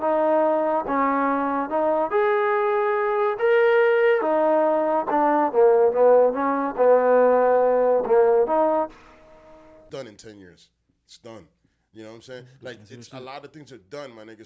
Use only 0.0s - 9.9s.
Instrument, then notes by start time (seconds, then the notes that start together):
trombone
0.00 D#4
0.87 C#4
1.69 D#4
2.10 G#4
3.39 A#4
4.21 D#4
5.10 D4
5.52 A#3
5.91 B3
6.32 C#4
6.76 B3
8.06 A#3
8.46 D#4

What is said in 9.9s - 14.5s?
done in 10 years. It's done. You know what I'm saying? Like it's a lot of things are done, my nigga.